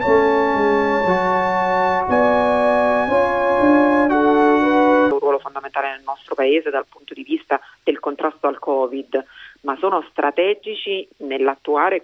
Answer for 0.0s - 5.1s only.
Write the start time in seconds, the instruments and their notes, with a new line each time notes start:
0.00 tuba A3, trombone C#4, horn C#5, trumpet A5
0.54 tuba G#3
1.04 tuba F#3, trombone F#4
2.08 tuba B3, horn D5, trumpet G#5
3.07 tuba C#4, trombone F4, horn C#5
3.59 tuba D4
4.09 trombone F#4, horn A4, trumpet F#5
4.61 horn B4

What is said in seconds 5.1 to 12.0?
un ruolo fondamentale nel nostro paese dal punto di vista del contrasto al Covid, ma sono strategici nell'attuare